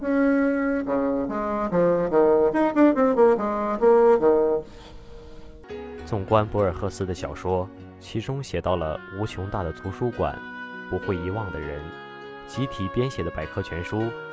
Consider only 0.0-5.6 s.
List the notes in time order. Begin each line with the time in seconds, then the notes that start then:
0.00 C#4
0.85 C#3
1.28 G#3
1.70 F3
2.10 D#3
2.52 D#4
2.74 D4
2.94 C4
3.15 A#3
3.37 G#3
3.80 A#3
4.19 D#3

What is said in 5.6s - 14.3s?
纵观博尔赫斯的小说，其中写到了无穷大的图书馆、不会遗忘的人、集体编写的百科全书，